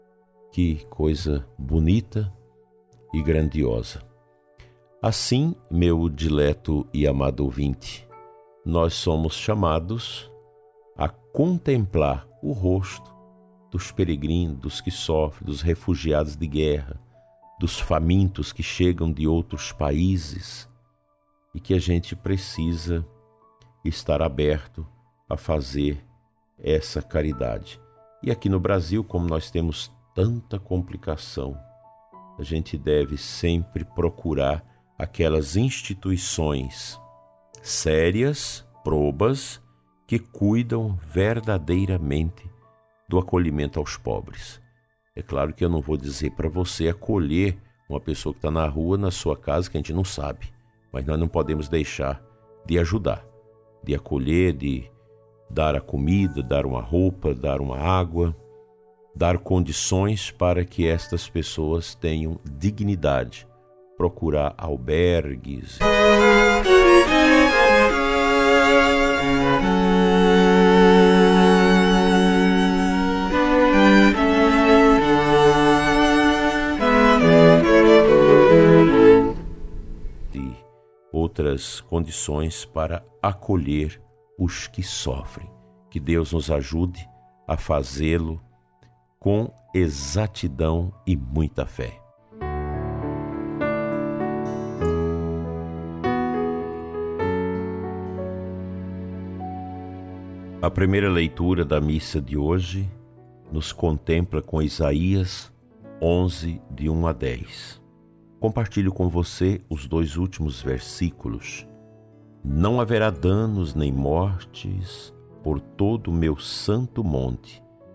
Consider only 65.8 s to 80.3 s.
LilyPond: <<
  \new Staff \with { instrumentName = "violin" } { \time 4/4 \tempo 4 = 142 dis''4 f''4 fis''8 ais''8 gis''4~ | gis''4 f''2.~ | f''4 fis''2.~ | fis''1~ |
fis''2~ fis''8. g''4 e''16~ | e''4.~ e''16 fis''2~ fis''16~ | fis''2 e''4 d''4 | cis''8 d''8 b'2 a'4 | }
  \new Staff \with { instrumentName = "violin" } { \time 4/4 b'2 cis''4 dis''8 cis''8 | c''4 cis''2.~ | cis''8 b'8 a'2.~ | a'1~ |
a'8. ais'4 b'2 a'16~ | a'1~ | a'2 b'4 gis'4 | e'4 fis'4 e'2 | }
  \new Staff \with { instrumentName = "viola" } { \time 4/4 gis'2 fis'8 f'8 dis'4 | gis'1 | cis'1~ | cis'1~ |
cis'4.~ cis'16 d'2 cis'16~ | cis'4.~ cis'16 d'2~ d'16~ | d'2 b2 | a4. gis16 fis16 gis4 cis'4 | }
  \new Staff \with { instrumentName = "cello" } { \time 4/4 gis2 ais4 c'4 | ais8 gis8 cis'2. | cis4 fis2.~ | fis1~ |
fis4.~ fis16 b4 g4 a16~ | a4.~ a16 d2~ d16 | d'2 gis4 e4 | a4 d4 e4 a,4 | }
>>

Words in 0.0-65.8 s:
Que coisa bonita e grandiosa. Assim, meu dileto e amado ouvinte, nós somos chamados a contemplar o rosto dos peregrinos, dos que sofrem, dos refugiados de guerra, dos famintos que chegam de outros países e que a gente precisa estar aberto a fazer essa caridade. E aqui no Brasil, como nós temos tanta complicação, a gente deve sempre procurar aquelas instituições sérias, probas, que cuidam verdadeiramente do acolhimento aos pobres. É claro que eu não vou dizer para você acolher uma pessoa que está na rua, na sua casa, que a gente não sabe, mas nós não podemos deixar de ajudar, de acolher, de, dar a comida, dar uma roupa, dar uma água, dar condições para que estas pessoas tenham dignidade, procurar albergues